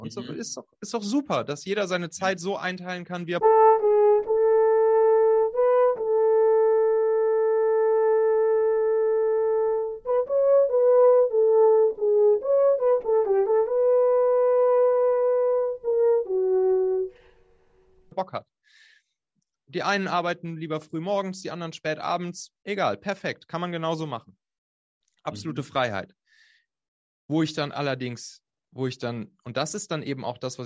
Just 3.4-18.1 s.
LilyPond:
\new Staff \with { instrumentName = "horn" } { \time 4/4 \tempo 4 = 140 a'4 gis'4 a'2~ | a'4 b'4 a'2~ | a'1~ | a'2.~ a'8 b'8 |
cis''4 b'4. a'4. | gis'4 cis''4 b'8 a'8 g'8 a'8 | b'1~ | b'4 ais'4 fis'2 | }